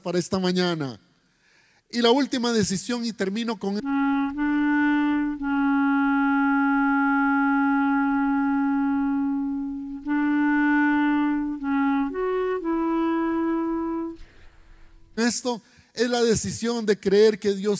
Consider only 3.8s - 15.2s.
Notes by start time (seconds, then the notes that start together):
3.80 C#4
4.33 D4
5.37 C#4
10.03 D4
11.58 C#4
12.10 F#4
12.60 E4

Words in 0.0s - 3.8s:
para esta mañana. Y la última decisión, y termino con